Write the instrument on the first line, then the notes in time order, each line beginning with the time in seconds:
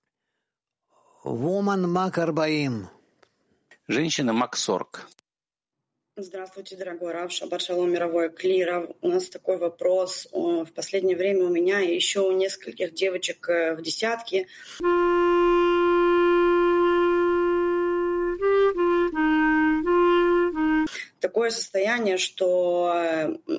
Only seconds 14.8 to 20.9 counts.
clarinet
14.80 F4
18.38 G4
18.74 F4
19.11 D#4
19.82 F4
20.51 D#4